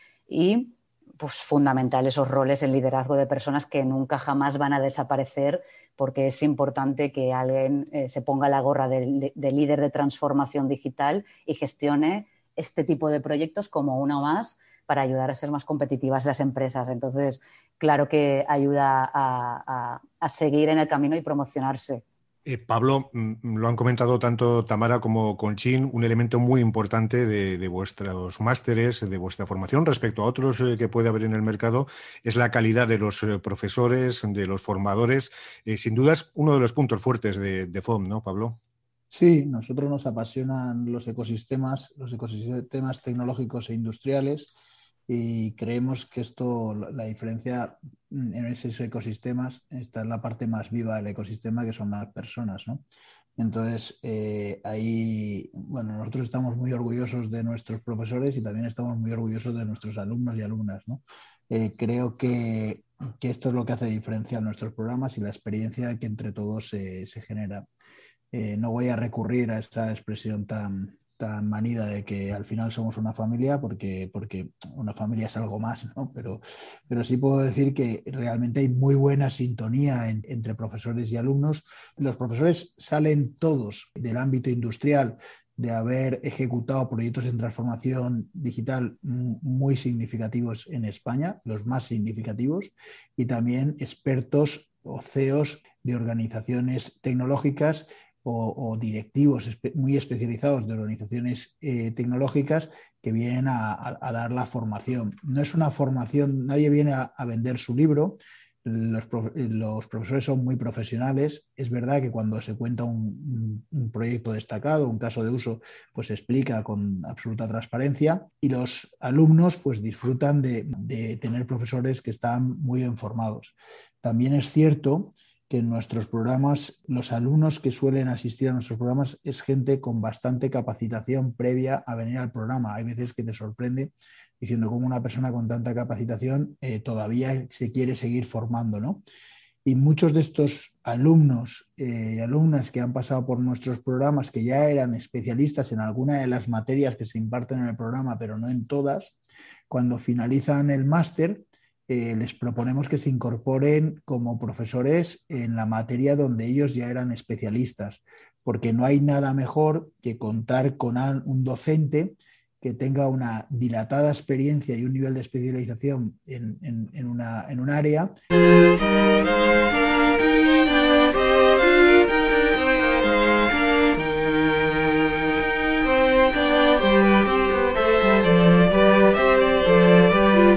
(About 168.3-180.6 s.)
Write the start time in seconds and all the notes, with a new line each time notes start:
168.30 F3 F4 G#4 C5
168.75 G3 D#4 A#4 D#5
169.23 G#3 C5 F5
169.70 A#3 D4 A#4
170.18 D#4 G5
170.44 C5
170.66 B3 D4 D5
171.12 C4 G4 C5 D#5
171.57 D4 F4 F5
171.86 A#4
172.07 D#4 G5
172.30 D4
172.56 C4 C5
172.79 A#3
173.02 G#3 F5
173.51 A#3 D4 A#4
173.97 D#3 D#4 G5
175.39 D#4
175.84 C4 C5
176.33 B3 D4 D5
176.78 G3 G4 C5
177.02 B4
177.26 C4 C5
177.52 B3
177.74 A3 A4 E5
178.01 G3
178.23 F3 D5
178.70 G3 G4 B4
179.14 C4 C5 E5
179.39 D5
179.65 F3 A4
180.10 G3 G4 B4
180.34 F4